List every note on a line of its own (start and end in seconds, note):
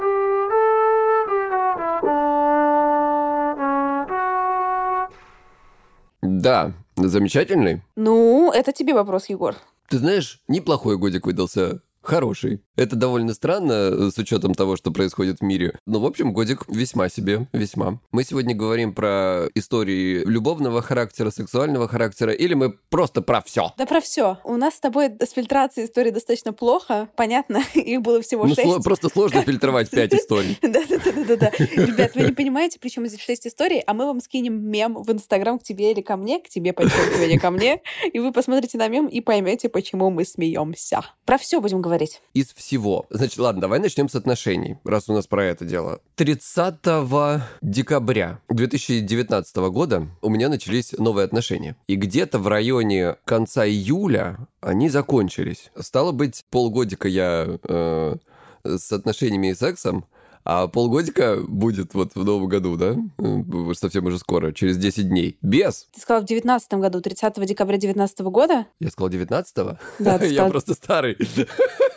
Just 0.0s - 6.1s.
0.00 0.49 G4
0.49 1.26 A4
1.27 1.51 G4
1.51 1.76 F#4
1.77 2.02 E4
2.05 3.56 D4
3.56 4.07 C#4
4.08 5.10 F#4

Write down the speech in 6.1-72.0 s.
Да, замечательный. Ну, это тебе вопрос, Егор. Ты знаешь, неплохой годик выдался. Хороший. Это довольно странно, э, с учетом того, что происходит в мире. Но, в общем, годик весьма себе, весьма. Мы сегодня говорим про истории любовного характера, сексуального характера, или мы просто про все. Да про все. У нас с тобой с фильтрацией истории достаточно плохо. Понятно, их было всего Ну, шесть. сло- просто сложно фильтровать пять историй. Да-да-да-да-да. Ребят, вы не понимаете, причем здесь шесть историй, а мы вам скинем мем в Инстаграм к тебе или ко мне, к тебе, подчеркивание, ко мне, и вы посмотрите на мем и поймете, почему мы смеемся. Про все будем говорить. Из всего. Значит, ладно, давай начнем с отношений, раз у нас про это дело. 30 декабря 2019 года у меня начались новые отношения. И где-то в районе конца июля они закончились. Стало быть, полгодика я э, с отношениями и сексом, а полгодика будет вот в новом году, да? Э, Совсем уже скоро, через 10 дней. Без. Ты сказал в девятнадцатом году, 30 декабря девятнадцатого года? Я сказал 19-го? Да, ты Я сказал- просто старый.